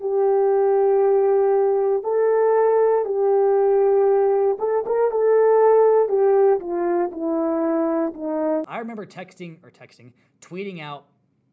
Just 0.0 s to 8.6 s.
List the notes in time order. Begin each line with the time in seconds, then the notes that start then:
0.00 G4
2.03 A4
3.05 G4
4.59 A4
4.86 A#4
5.10 A4
6.08 G4
6.60 F4
7.11 E4
8.13 D#4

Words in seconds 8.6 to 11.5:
I remember texting or texting, tweeting out